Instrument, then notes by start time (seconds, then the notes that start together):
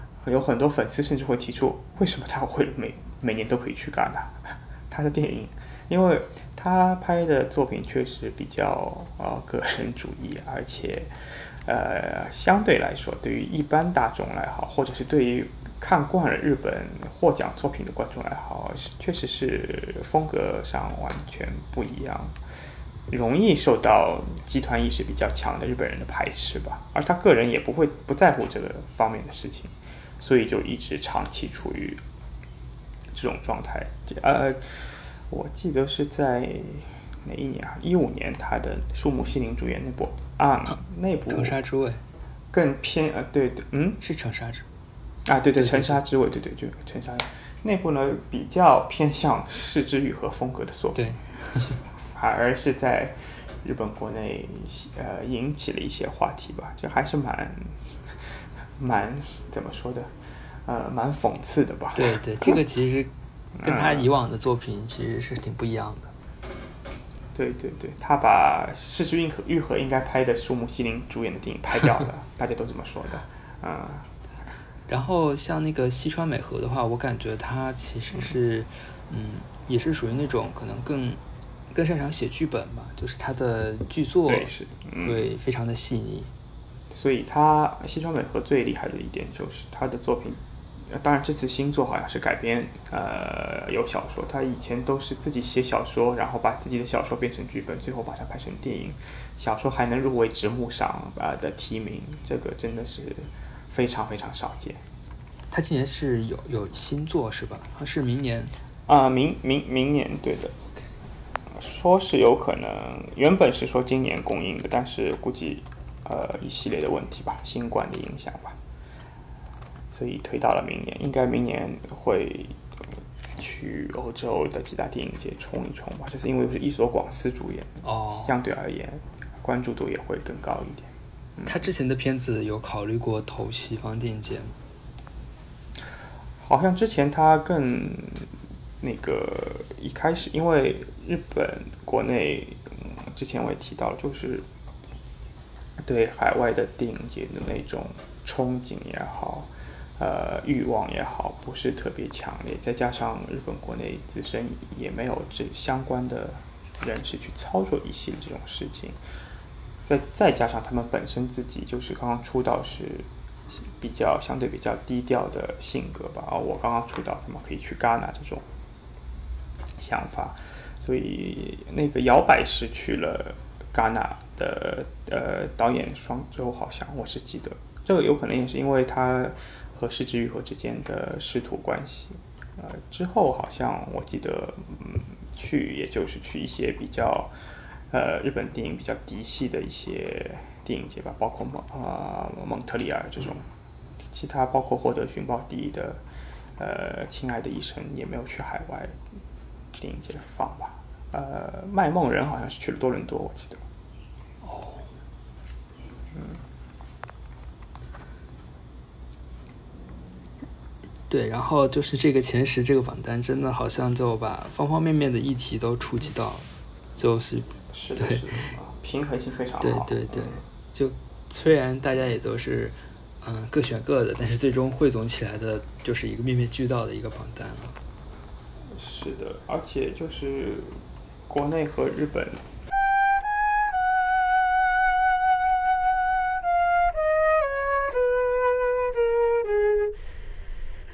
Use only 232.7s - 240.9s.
flute
232.70 G5
233.22 G#5
233.70 F#5
236.42 F5
236.93 D#5
237.41 C#5
237.93 B4
238.94 A#4
239.43 G#4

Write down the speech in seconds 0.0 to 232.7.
有很多粉丝甚至会提出，为什么他会每每年都可以去戛纳？他的电影，因为他拍的作品确实比较呃个人主义，而且呃相对来说，对于一般大众来好，或者是对于看惯了日本获奖作品的观众来好，确实是风格上完全不一样，容易受到集团意识比较强的日本人的排斥吧。而他个人也不会不在乎这个方面的事情。所以就一直长期处于这种状态。呃，我记得是在哪一年啊？一五年，他的树木希林主演那部啊，那部《城沙之味》更偏呃，对对，嗯，是《城沙之》啊，对对，《城沙之味》，对对，就《城沙》那部呢，比较偏向视之愈合风格的作品，反而是在日本国内呃引起了一些话题吧，就还是蛮。蛮怎么说的，呃，蛮讽刺的吧？对对，这个其实跟他以往的作品其实是挺不一样的。对对对，他把市之愈和愈合应该拍的树木希林主演的电影拍掉了， 大家都这么说的。嗯。然后像那个西川美和的话，我感觉他其实是，嗯，也是属于那种可能更更擅长写剧本吧，就是他的剧作会非常的细腻。所以他西川美和最厉害的一点就是他的作品，当然这次新作好像是改编，呃，有小说。他以前都是自己写小说，然后把自己的小说变成剧本，最后把它拍成电影。小说还能入围直木赏啊的提名，这个真的是非常非常少见。他今年是有有新作是吧？是明年啊，明明明年对的。说是有可能，原本是说今年公映的，但是估计。呃，一系列的问题吧，新冠的影响吧，所以推到了明年，应该明年会去欧洲的几大电影节冲一冲吧。就是因为是伊索广司主演，哦，相对而言关注度也会更高一点。他之前的片子有考虑过投西方电影节吗？好像之前他更那个一开始，因为日本国内之前我也提到了，就是。对海外的电影节的那种憧憬也好，呃，欲望也好，不是特别强烈。再加上日本国内自身也没有这相关的人士去操作一些这种事情，再再加上他们本身自己就是刚刚出道是比较相对比较低调的性格吧。啊，我刚刚出道，怎么可以去戛纳这种想法？所以那个摇摆是去了戛纳。的呃导演双周好像我是记得，这个有可能也是因为他和失之愈合之间的师徒关系，呃之后好像我记得嗯去也就是去一些比较呃日本电影比较嫡系的一些电影节吧，包括蒙呃蒙特利尔这种，其他包括获得寻宝第一的呃《亲爱的医生》也没有去海外电影节放吧。呃，《卖梦人》好像是去了多伦多，我记得。哦，嗯，对，然后就是这个前十这个榜单，真的好像就把方方面面的议题都触及到了，就是是的，是的，平衡性非常好。对对对，就虽然大家也都是嗯各选各的，但是最终汇总起来的就是一个面面俱到的一个榜单了。是的，而且就是国内和日本